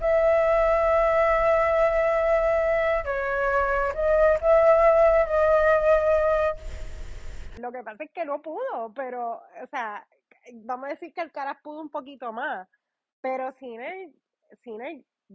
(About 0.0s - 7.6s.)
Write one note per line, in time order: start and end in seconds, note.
0.00 3.05 E5
3.05 3.92 C#5
3.94 4.38 D#5
4.40 5.26 E5
5.26 6.57 D#5